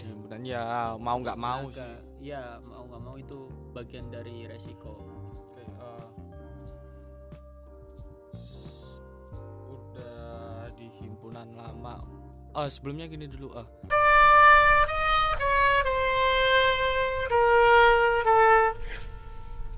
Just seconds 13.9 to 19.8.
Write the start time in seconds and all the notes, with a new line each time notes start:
13.90 D5
14.87 D#5
15.39 C#5
15.84 C5
17.30 A#4
18.25 A4